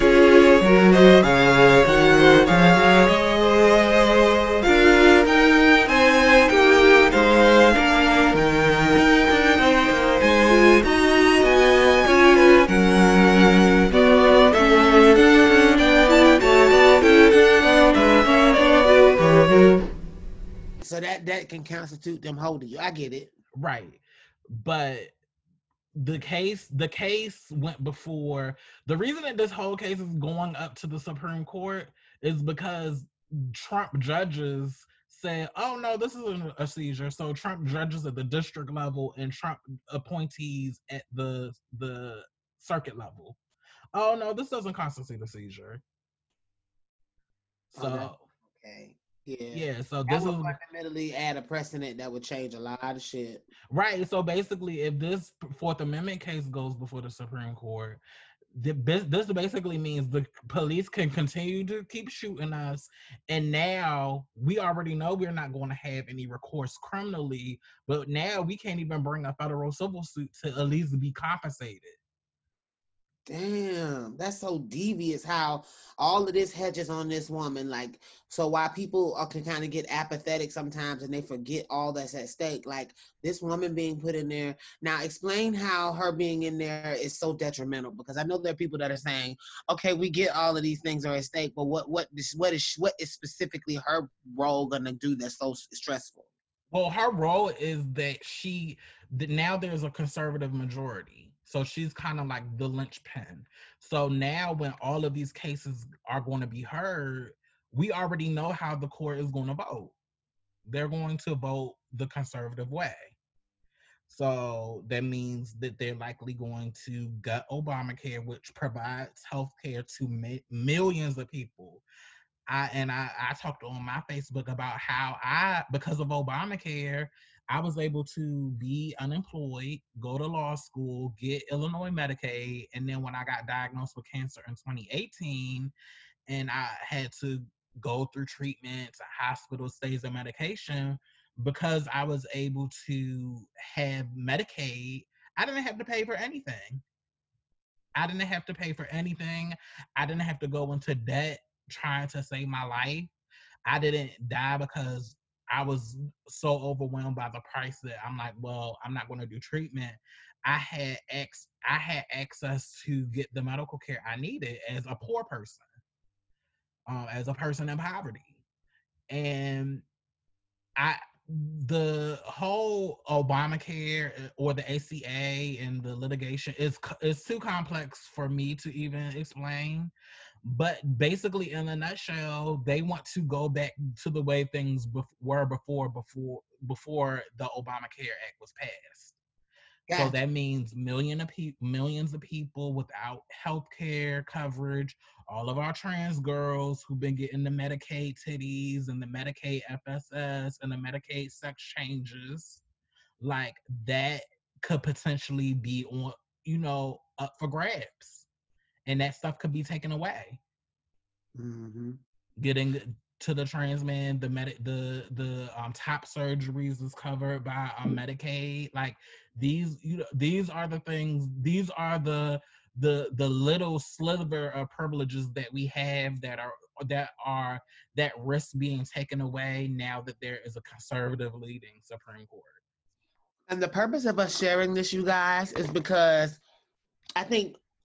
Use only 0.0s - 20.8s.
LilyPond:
<<
  \new Staff \with { instrumentName = "violin" } { \time 4/4 \tempo 4 = 97 cis''4. dis''8 f''4 fis''4 | f''4 dis''2~ dis''8 f''8~ | f''8 g''4 gis''4 g''4 f''8~ | f''4. g''2~ g''8~ |
g''8 gis''4 ais''4 gis''4.~ | gis''8 fis''2 d''4 e''8~ | e''8 fis''4 g''8 a''16 g''16 a''4 g''8 | fis''4 e''4 d''4 cis''4 | }
  \new Staff \with { instrumentName = "violin" } { \time 4/4 gis'4 ais'8 c''8 cis''4. c''8 | cis''4. c''2 ais'8~ | ais'4. c''4 g'4 c''8~ | c''8 ais'2. c''8~ |
c''4. dis''2 cis''8 | b'8 ais'2 fis'4 a'8~ | a'4. d''4 cis''8 d''8 a'8~ | a'8 d''8 b'8 cis''4 b'4 ais'8 | }
  \new Staff \with { instrumentName = "viola" } { \time 4/4 f'4 fis'4 gis'4 fis'4 | gis'2.~ gis'8 f'8~ | f'8 dis'2.~ dis'8~ | dis'8 d'4 dis'2~ dis'8~ |
dis'4 f'8 fis'2 f'8~ | f'8 cis'2 b4 cis'8~ | cis'8 d'4. e'8 fis'4 e'8 | d'4. cis'8 d'8 fis'8 g'8 fis'8 | }
  \new Staff \with { instrumentName = "cello" } { \time 4/4 cis'4 fis4 cis4 dis4 | f8 fis8 gis2~ gis8 d'8~ | d'8 dis'4 c'4 ais4 gis8~ | gis8 ais4 dis4 dis'8 d'8 c'8 |
ais8 gis4 dis'4 b4 cis'8~ | cis'8 fis2 b4 a8~ | a8 d'8 cis'8 b4 a8 b8 cis'8 | d'8 b8 gis8 ais8 b4 e8 fis8 | }
>>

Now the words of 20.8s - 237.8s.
So that that can constitute them holding you. I get it. Right. But the case the case went before the reason that this whole case is going up to the supreme court is because trump judges said oh no this isn't a seizure so trump judges at the district level and trump appointees at the the circuit level oh no this doesn't constitute a seizure so oh, okay yeah. Yeah. So this would fundamentally add a precedent that would change a lot of shit. Right. So basically, if this Fourth Amendment case goes before the Supreme Court, this basically means the police can continue to keep shooting us and now we already know we're not going to have any recourse criminally but now we can't even bring a federal civil suit to at least be compensated Damn, that's so devious how all of this hedges on this woman. Like, so why people are, can kind of get apathetic sometimes and they forget all that's at stake. Like, this woman being put in there. Now, explain how her being in there is so detrimental because I know there are people that are saying, okay, we get all of these things are at stake, but what, what, what is, what is specifically her role going to do that's so stressful? Well, her role is that she, that now there's a conservative majority so she's kind of like the linchpin. So now, when all of these cases are going to be heard, we already know how the court is going to vote. They're going to vote the conservative way. So that means that they're likely going to gut Obamacare, which provides health care to mi- millions of people. I and I, I talked on my Facebook about how I, because of Obamacare, I was able to be unemployed, go to law school, get Illinois Medicaid, and then when I got diagnosed with cancer in 2018, and I had to go through treatments, hospital stays, and medication because I was able to have Medicaid. I didn't have to pay for anything. I didn't have to pay for anything. I didn't have to go into debt trying to save my life. I didn't die because I was so overwhelmed by the price that I'm like, well, I'm not going to do treatment. I had ex I had access to get the medical care I needed as a poor person, um, as a person in poverty, and I the whole Obamacare uh, or the ACA and the litigation is is too complex for me to even explain. But basically, in a nutshell, they want to go back to the way things bef- were before before before the Obamacare Act was passed. So that means million of pe- millions of people without health care coverage, all of our trans girls who've been getting the Medicaid titties and the Medicaid FFS and the Medicaid sex changes, like that could potentially be on, you know, up for grabs. And that stuff could be taken away. Mm-hmm. Getting to the trans man, the med the the um, top surgeries is covered by um, Medicaid. Like these, you know, these are the things. These are the the the little sliver of privileges that we have that are that are that risk being taken away now that there is a conservative leading Supreme Court. And the purpose of us sharing this, you guys, is because I think